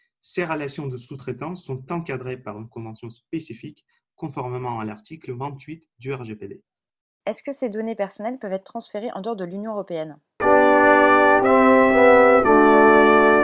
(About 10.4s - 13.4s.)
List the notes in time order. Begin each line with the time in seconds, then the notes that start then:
10.40 B3 D4 G4 D5
11.40 C4 E5
11.92 B3
12.42 A3 D4 F#4 D5